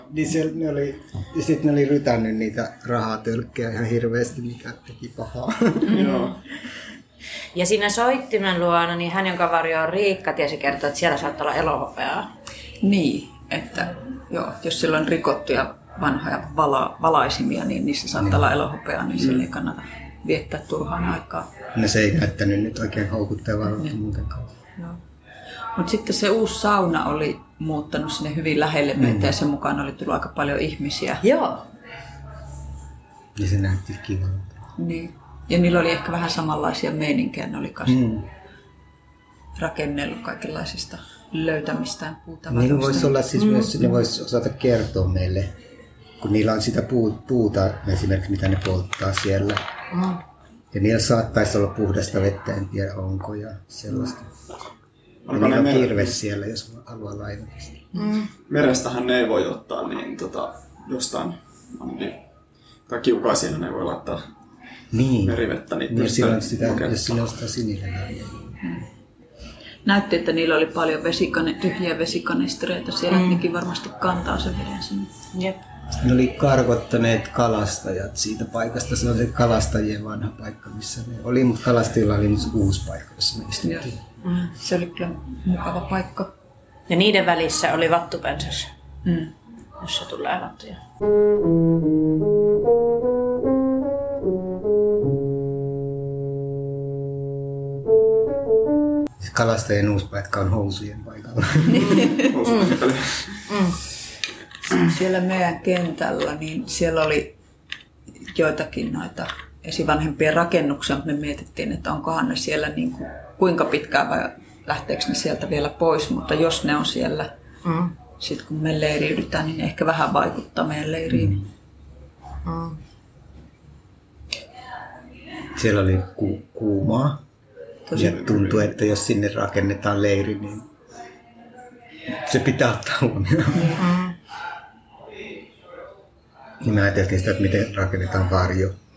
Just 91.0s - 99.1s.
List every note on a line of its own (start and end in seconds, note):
91.01 91.41 G#3
91.42 91.81 E3
91.81 92.19 D#3
92.19 92.60 G#3
92.63 93.01 A#3
93.01 93.41 B3
93.43 93.81 C4
93.81 94.21 C#4
94.23 94.62 F#3
94.62 95.02 G#3
95.03 97.85 C#3
97.86 98.26 A3
98.26 98.46 C#4
98.46 98.65 A3
98.65 99.06 D4